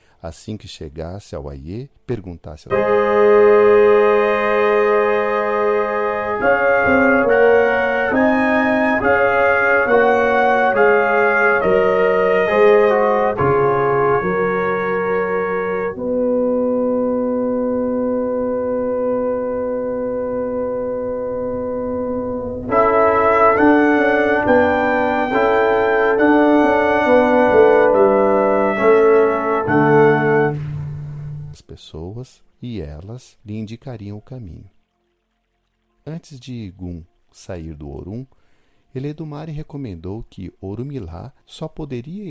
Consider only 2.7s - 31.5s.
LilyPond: <<
  \new Staff \with { instrumentName = "trumpet" } { \time 4/4 \tempo 4 = 69 dis''1~ | dis''16 f''4 fis''4 gis''4 f''8.~ | f''16 fis''4 f''4 dis''4.~ dis''16~ | dis''16 cis''2. dis''8.~ |
dis''1~ | dis''2. e''4 | fis''4 g''2 fis''4~ | fis''4 e''2 fis''4 | }
  \new Staff \with { instrumentName = "horn" } { \time 4/4 c''1~ | c''16 cis''2 dis''4 cis''8.~ | cis''2.~ cis''16 c''8.~ | c''16 gis'4 ais'2 b'8.~ |
b'1~ | b'2. a'4~ | a'4 b'4 a'2 | b'2 a'2 | }
  \new Staff \with { instrumentName = "trombone" } { \time 4/4 gis'1~ | gis'4~ gis'16 ais'4 dis'4 gis'8.~ | gis'16 fis'4 gis'4 ais'4 gis'8 fis'16~ | fis'16 f'4 fis'2~ fis'8.~ |
fis'1~ | fis'2. e'4 | d'2 e'4 d'4~ | d'2 cis'4 a4 | }
  \new Staff \with { instrumentName = "tuba" } { \time 4/4 gis1~ | gis16 cis'8 c'8 ais4 c'4 cis'8.~ | cis'16 ais4 gis4 fis4 gis8.~ | gis16 cis4 fis2 b8.~ |
b1~ | b2. cis'4 | d'8 cis'8 b4 cis'4 d'8 cis'8 | b8 a8 g4 a4 d4 | }
>>